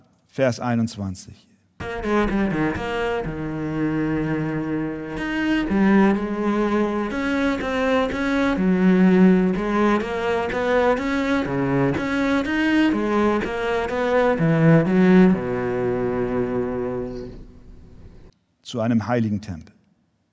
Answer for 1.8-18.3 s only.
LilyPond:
\new Staff \with { instrumentName = "cello" } { \time 4/4 \tempo 4 = 124 ais8 gis8 g8 dis8 ais4 dis4~ | dis2. dis'4 | g4 gis2 cis'4 | c'4 cis'4 fis2 |
gis4 ais4 b4 cis'4 | cis4 cis'4 dis'4 gis4 | ais4 b4 e4 fis4 | b,1 | }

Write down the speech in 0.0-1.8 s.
Vers 21,